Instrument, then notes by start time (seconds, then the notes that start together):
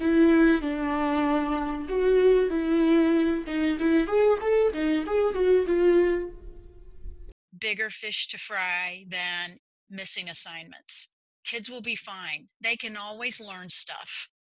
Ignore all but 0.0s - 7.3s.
viola
0.00 E4
0.61 D4
1.88 F#4
2.49 E4
3.46 D#4
3.79 E4
4.07 G#4
4.41 A4
4.73 D#4
5.06 G#4
5.34 F#4
5.66 F4